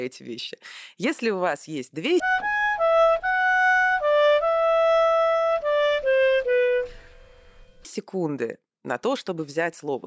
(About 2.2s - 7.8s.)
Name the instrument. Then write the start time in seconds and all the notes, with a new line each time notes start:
clarinet
2.20 F#5
2.40 G#5
2.77 E5
3.22 F#5
4.00 D5
4.40 E5
5.61 D5
6.02 C5
6.44 B4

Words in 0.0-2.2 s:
эти вещи. Если у вас есть две